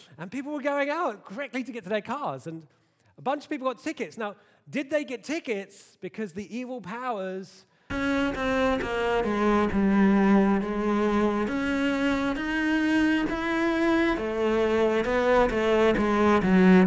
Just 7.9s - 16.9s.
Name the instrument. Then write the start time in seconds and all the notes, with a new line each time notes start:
cello
7.90 C#4
8.35 C4
8.81 A#3
9.24 G#3
9.72 G3
10.61 G#3
11.47 C#4
12.35 D#4
13.29 E4
14.17 A3
15.04 B3
15.50 A3
15.97 G#3
16.42 F#3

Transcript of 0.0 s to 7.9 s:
And people were going out correctly to get to their cars. And a bunch of people got tickets. Now, did they get tickets because the evil powers